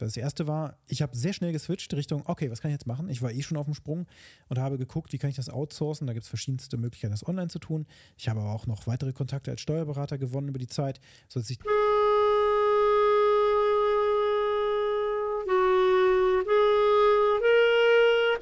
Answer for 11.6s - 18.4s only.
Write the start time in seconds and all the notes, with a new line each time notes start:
11.64 G#4
15.45 F#4
16.45 G#4
17.40 A#4